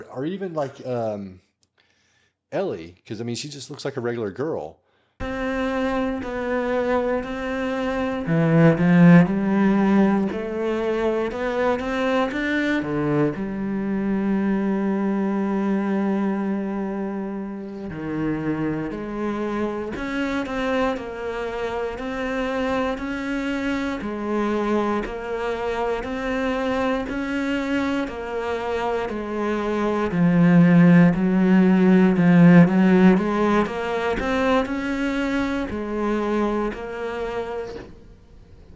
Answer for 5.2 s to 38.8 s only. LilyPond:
\new Staff \with { instrumentName = "cello" } { \time 4/4 \tempo 4 = 59 c'4 b4 c'4 e8 f8 | g4 a4 b8 c'8 d'8 d8 | g1~ | g8 dis4 gis4 cis'8 c'8 ais8~ |
ais8 c'4 cis'4 gis4 ais8~ | ais8 c'4 cis'4 ais4 gis8~ | gis8 f4 fis4 f8 fis8 gis8 | ais8 c'8 cis'4 gis4 ais4 | }